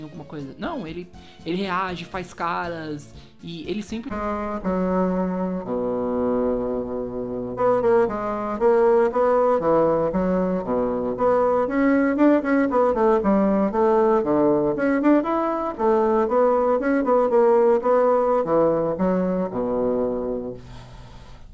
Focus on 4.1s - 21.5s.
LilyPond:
\new Staff \with { instrumentName = "bassoon" } { \time 4/4 \tempo 4 = 117 gis4 fis2 b,4~ | b,2~ b,8. b8 ais8 gis16~ | gis8. ais4 b4 e4 fis16~ | fis8. b,4 b4 cis'4 d'16~ |
d'16 cis'8 b8 a8 g4 a4 d16~ | d8. cis'8 d'8 e'4 a4 b16~ | b8. cis'8 b8 ais4 b4~ b16 | e4 fis4 b,2 | }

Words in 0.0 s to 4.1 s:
alguma coisa. Não, ele, ele reage, faz caras e ele sempre